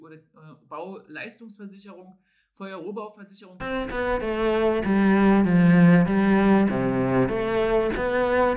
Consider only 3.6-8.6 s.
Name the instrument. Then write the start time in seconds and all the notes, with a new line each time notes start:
cello
3.60 C4
3.90 B3
4.20 A3
4.85 G3
5.44 F3
6.05 G3
6.69 C3
7.28 A3
7.96 B3